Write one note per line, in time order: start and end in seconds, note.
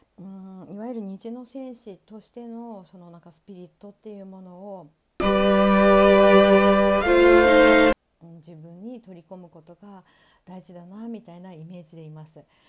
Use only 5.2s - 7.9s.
5.20 7.02 G3
5.20 7.05 G4
5.20 7.04 B4
5.20 7.00 D5
7.00 7.93 A3
7.00 7.45 F4
7.00 7.93 C5
7.00 7.91 F5
7.45 7.90 D#4